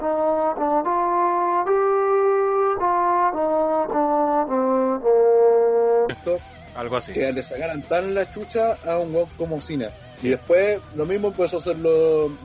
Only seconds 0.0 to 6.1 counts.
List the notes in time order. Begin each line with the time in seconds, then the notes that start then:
0.00 D#4
0.57 D4
0.84 F4
1.66 G4
2.79 F4
3.33 D#4
3.92 D4
4.46 C4
5.00 A#3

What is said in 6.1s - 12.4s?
visto algo así. que le sacaran tan la chucha a un weón como Cena. Y después lo mismo empezó a hacerlo